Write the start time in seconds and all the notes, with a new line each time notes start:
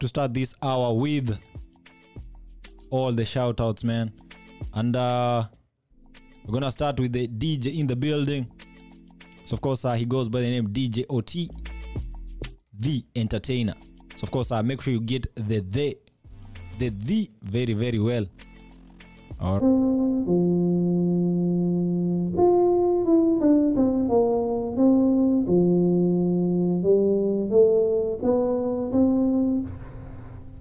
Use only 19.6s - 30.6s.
19.60 C4
20.26 F3
22.36 F4
23.05 E4
23.40 D4
23.76 C4
24.08 A#3
24.76 C4
25.47 F3
26.82 G3
27.50 A3
28.22 B3
28.92 C4